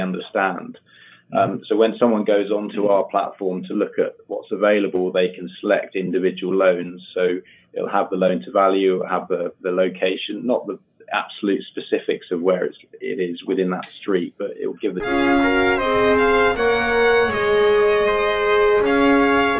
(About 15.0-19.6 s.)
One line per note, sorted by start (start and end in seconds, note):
15.00 15.79 C#4
15.00 15.38 G#4
15.00 15.78 F5
15.06 15.43 F4
15.43 15.81 F#4
15.43 15.77 A#4
15.77 16.55 C4
15.77 16.55 G#4
15.77 16.53 C5
15.77 16.16 D#5
16.18 16.56 F5
16.55 17.27 A#3
16.55 17.31 A#4
16.55 18.06 C#5
16.55 17.32 F#5
17.27 18.79 G#3
17.27 19.59 G#4
17.27 18.84 D#5
18.06 18.82 C5
18.81 19.56 C#4
18.81 19.59 F5
18.87 19.59 C#5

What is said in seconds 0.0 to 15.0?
understand. Um, so when someone goes onto our platform to look at what's available, they can select individual loans. So it'll have the loan to value, it'll have the, the location, not the absolute specifics of where it's, it is within that street, but it will give the